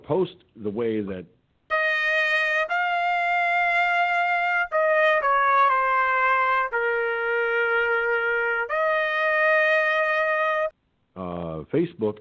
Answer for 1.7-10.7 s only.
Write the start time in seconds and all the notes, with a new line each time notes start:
1.70 D#5
2.69 F5
4.70 D#5
5.21 C#5
5.69 C5
6.71 A#4
8.69 D#5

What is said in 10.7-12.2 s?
uh, Facebook